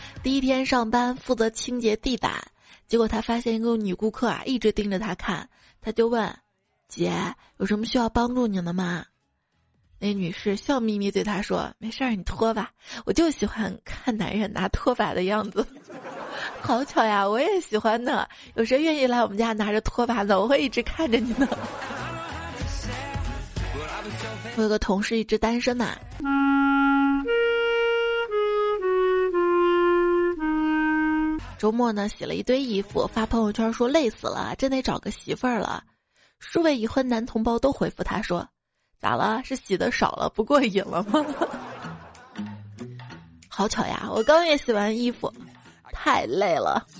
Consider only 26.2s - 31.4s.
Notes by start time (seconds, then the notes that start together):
26.20 C#4
27.24 A#4
28.28 G#4
28.79 F#4
29.30 F4
30.35 D#4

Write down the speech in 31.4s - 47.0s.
周末呢，洗了一堆衣服，发朋友圈说累死了，真得找个媳妇儿了。数位已婚男同胞都回复他说：“咋了？是洗的少了，不过瘾了吗？”好巧呀，我刚也洗完衣服，太累了，